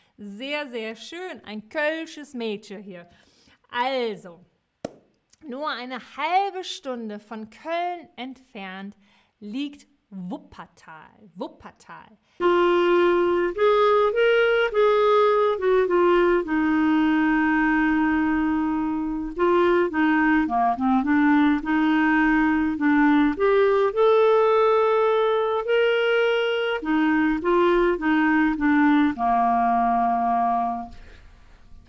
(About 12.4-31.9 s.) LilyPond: \new Staff \with { instrumentName = "clarinet" } { \time 4/4 \tempo 4 = 104 f'2 gis'4 ais'4 | gis'4. fis'8 f'4 dis'4~ | dis'1 | f'4 dis'4 ais8 c'8 d'4 |
dis'2 d'4 g'4 | a'2. ais'4~ | ais'4 dis'4 f'4 dis'4 | d'4 ais2. | }